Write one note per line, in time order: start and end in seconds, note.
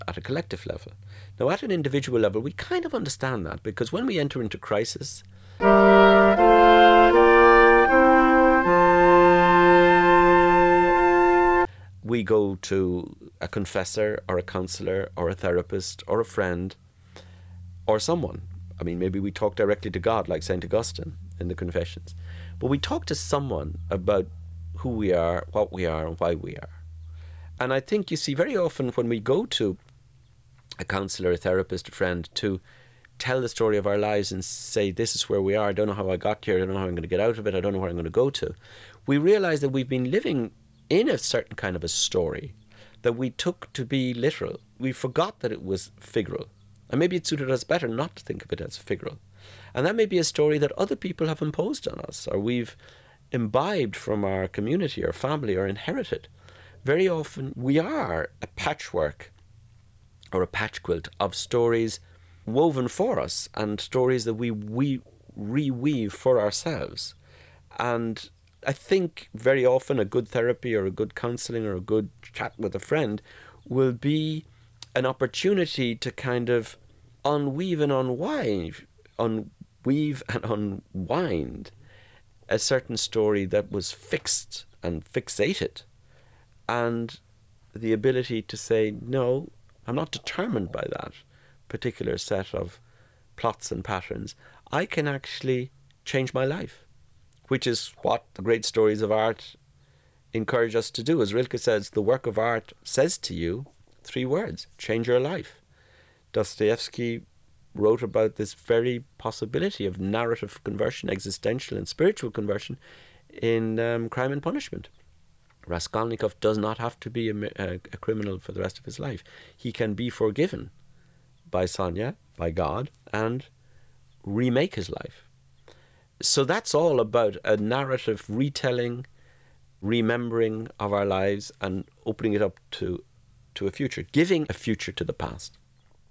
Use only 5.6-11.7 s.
5.60 6.37 G3
5.60 6.36 G4
5.60 6.36 A#4
5.60 6.35 E5
6.35 7.10 A3
6.35 7.87 F4
6.35 7.13 C5
6.35 7.11 F5
7.10 7.86 A#3
7.10 7.88 D5
7.10 8.63 G5
7.87 8.64 C4
7.87 8.63 E4
7.87 11.65 C5
8.63 10.92 F3
8.63 11.65 F4
8.63 11.65 A5
10.93 11.65 F4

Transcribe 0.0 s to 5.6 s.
at a collective level. Now, at an individual level, we kind of understand that because when we enter into crisis,